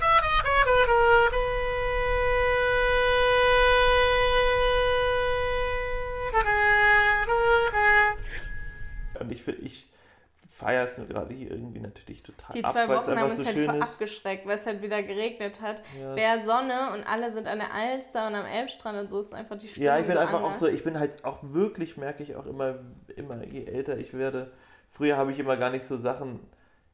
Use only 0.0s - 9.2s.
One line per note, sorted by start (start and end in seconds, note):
0.00 0.21 E5
0.21 0.42 D#5
0.44 0.65 C#5
0.65 0.87 B4
0.87 1.30 A#4
1.31 6.32 B4
6.32 6.43 A4
6.43 7.27 G#4
7.27 7.69 A#4
7.73 8.15 G#4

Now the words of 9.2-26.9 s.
Und ich, ich feiere es nur gerade hier irgendwie natürlich total Die zwei ab, Wochen haben uns so halt abgeschreckt, weil es halt wieder geregnet hat. Ja, Wäre Sonne und alle sind an der Alster und am Elbstrand und so ist einfach die Stimmung Ja, ich bin so einfach anders. auch so, ich bin halt auch wirklich, merke ich auch immer, immer je älter ich werde. Früher habe ich immer gar nicht so Sachen